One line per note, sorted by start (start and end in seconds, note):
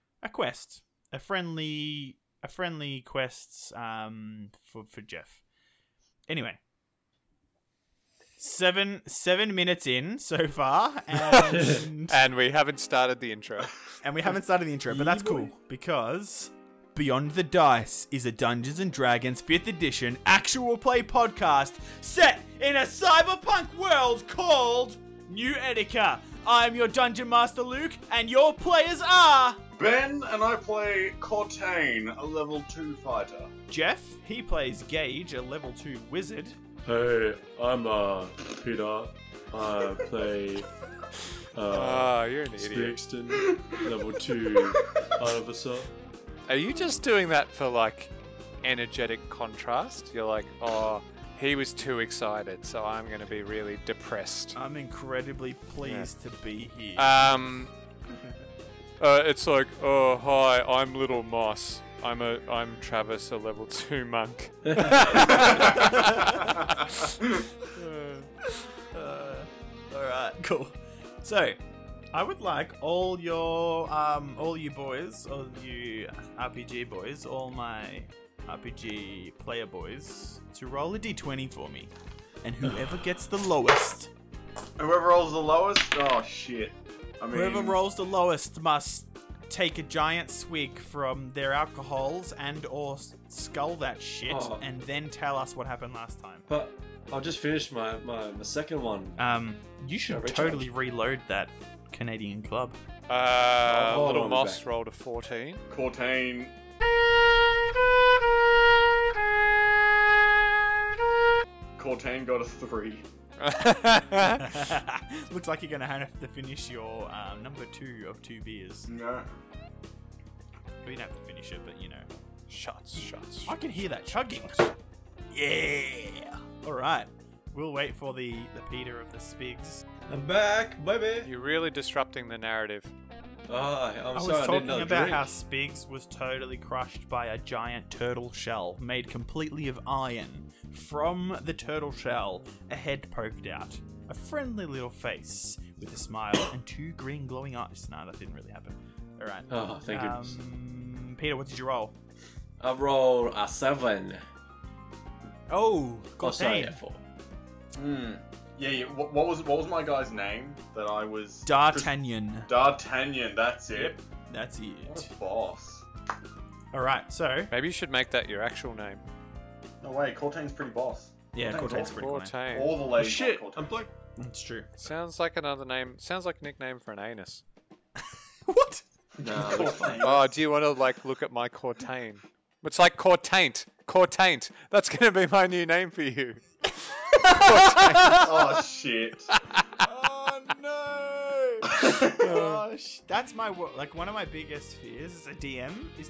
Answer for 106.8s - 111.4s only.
106.80 107.72 A#4
107.74 108.20 B4
108.20 109.13 A#4
109.14 110.98 G#4
110.98 111.44 A#4